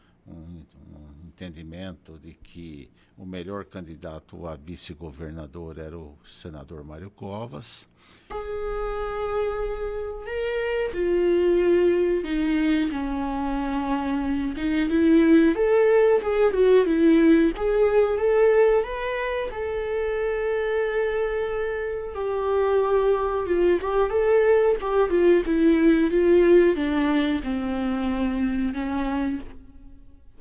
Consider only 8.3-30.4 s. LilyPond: \new Staff \with { instrumentName = "viola" } { \time 4/4 \tempo 4 = 91 gis'2. ais'4 | f'2 dis'4 cis'4~ | cis'4. dis'8 e'4 a'4 | gis'8 fis'8 e'4 gis'4 a'4 |
b'4 a'2.~ | a'4 g'2 f'8 g'8 | a'4 g'8 f'8 e'4 f'4 | d'4 c'2 cis'4 | }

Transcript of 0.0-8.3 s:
um, um entendimento de que o melhor candidato a vice-governador era o senador Mário Covas.